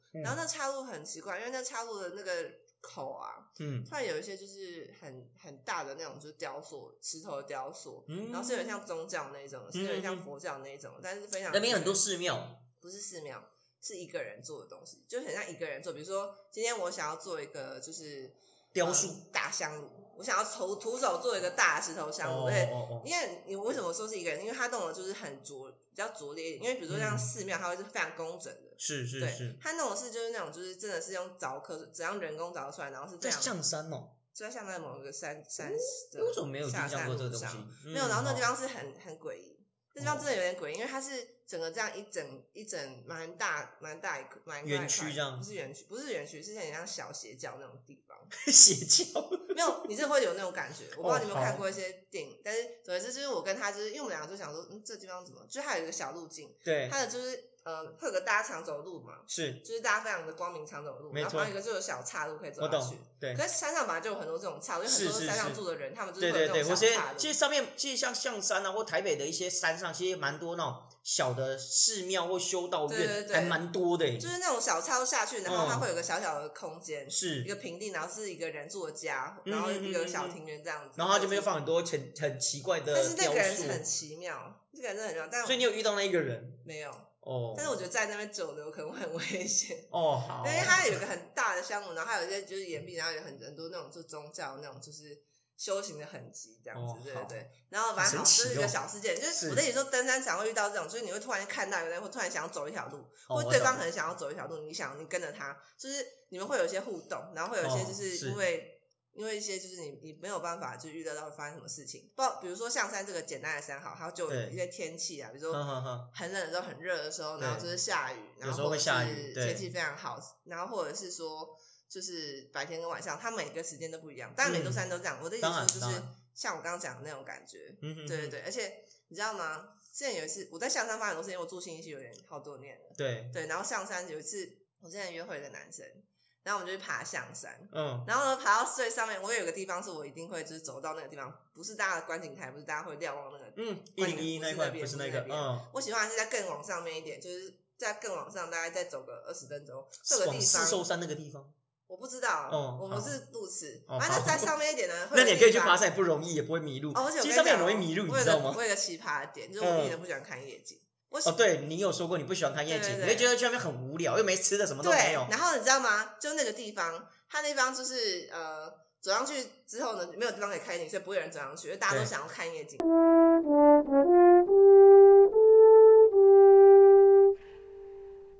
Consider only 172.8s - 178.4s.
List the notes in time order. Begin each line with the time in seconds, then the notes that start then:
172.80 E4
173.43 D4
173.85 C#4
174.03 F4
174.47 G4
175.32 A4
176.11 G4